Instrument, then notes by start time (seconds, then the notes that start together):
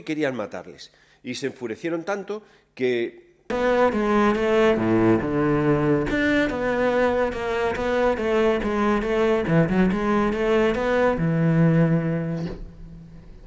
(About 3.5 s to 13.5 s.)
cello
3.50 B3
3.92 G#3
4.35 A3
4.77 A2
5.21 D3
6.10 D4
6.49 B3
7.32 A#3
7.75 B3
8.17 A3
8.63 G#3
9.02 A3
9.47 E3
9.69 F#3
9.91 G#3
10.33 A3
10.75 B3
11.18 E3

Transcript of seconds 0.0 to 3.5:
querían matarles. Y se enfurecieron tanto que